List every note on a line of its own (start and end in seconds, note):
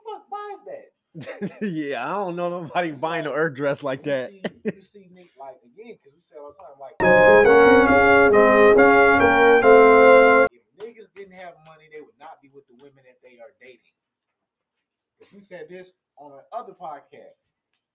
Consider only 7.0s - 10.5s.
7.00 7.22 F#3
7.00 7.43 D#4
7.00 7.44 C5
7.00 7.45 G#5
7.26 7.44 G#3
7.44 7.65 A#3
7.44 8.31 C#4
7.44 7.87 A#4
7.44 7.87 F#5
7.65 7.87 C4
7.87 8.29 C#4
7.87 9.18 G#4
7.87 8.30 F5
8.29 8.73 G#3
8.29 8.75 C4
8.29 8.75 D#5
8.75 9.19 C#4
8.75 9.61 C#4
8.75 9.19 F5
9.18 9.62 A#3
9.18 9.62 A#4
9.18 9.62 G5
9.61 10.47 A3
9.61 10.47 C4
9.61 10.47 C5
9.61 10.47 F5